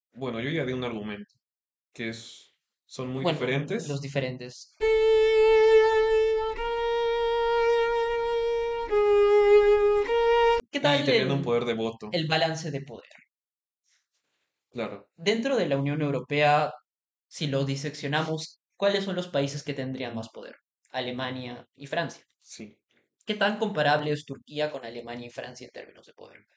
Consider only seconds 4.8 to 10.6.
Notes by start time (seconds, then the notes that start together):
4.80 A4
6.56 A#4
8.88 G#4
10.07 A#4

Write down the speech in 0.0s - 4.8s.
Bueno, yo ya di un argumento, que es, son muy Bueno, los diferentes diferentes.